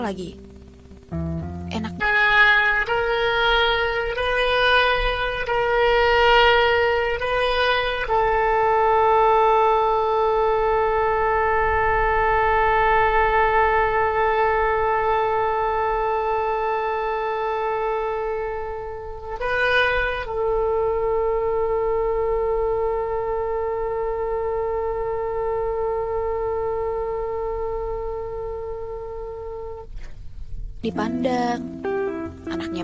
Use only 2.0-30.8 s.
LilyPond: \new Staff \with { instrumentName = "oboe" } { \time 4/4 \tempo 4 = 69 gis'4 ais'4. b'4. | ais'2 b'4 a'4~ | a'1~ | a'1~ |
a'1 | b'4 a'2.~ | a'1~ | a'1 | }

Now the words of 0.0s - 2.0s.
lagi, enak